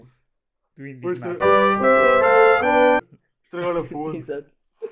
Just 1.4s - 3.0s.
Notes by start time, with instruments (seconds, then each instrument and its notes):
1.40 tuba G3, trombone G4, horn B4, trumpet D5
1.79 tuba C4, horn C5, trumpet E5
2.02 tuba B3
2.20 tuba A3, trombone A4, trumpet F5
2.60 tuba B3, trombone D4, horn B4, trumpet G5